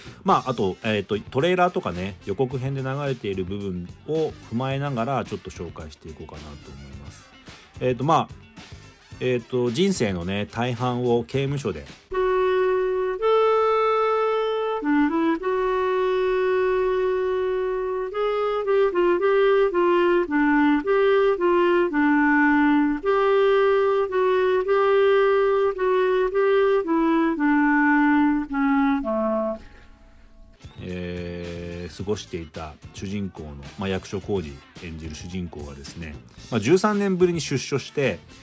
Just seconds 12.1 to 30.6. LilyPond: \new Staff \with { instrumentName = "clarinet" } { \time 4/4 \tempo 4 = 110 fis'2 a'2~ | a'4 d'8 e'8 fis'2~ | fis'2. gis'4 | g'8 f'8 g'4 f'4 d'4 |
g'4 f'4 d'2 | g'2 fis'4 g'4~ | g'4 fis'4 g'4 e'4 | d'2 cis'4 a4 | }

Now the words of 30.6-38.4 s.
えー、過ごしていた主人公の、まあ、役所広司演じる主人公がですね、まあ、13年ぶりに出所して